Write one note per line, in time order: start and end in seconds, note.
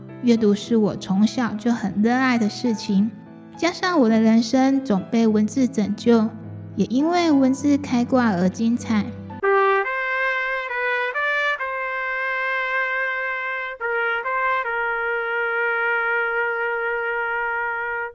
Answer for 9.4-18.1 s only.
9.42 9.84 G4
9.84 10.69 C5
10.69 11.12 B4
11.14 11.58 D5
11.59 13.78 C5
13.79 14.23 A#4
14.24 14.64 C5
14.64 18.14 A#4